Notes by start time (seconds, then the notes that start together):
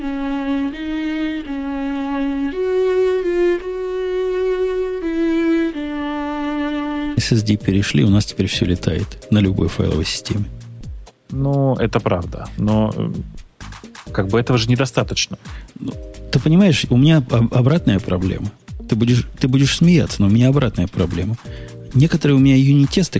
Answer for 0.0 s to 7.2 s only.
0.00 C#4
0.72 D#4
1.45 C#4
2.52 F#4
3.22 F4
3.60 F#4
5.01 E4
5.73 D4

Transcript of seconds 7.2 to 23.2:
SSD перешли, у нас теперь все летает на любой файловой системе. Ну, это правда, но как бы этого же недостаточно. Ну, ты понимаешь, у меня обратная проблема. Ты будешь, ты будешь смеяться, но у меня обратная проблема. Некоторые у меня юнит-тесты,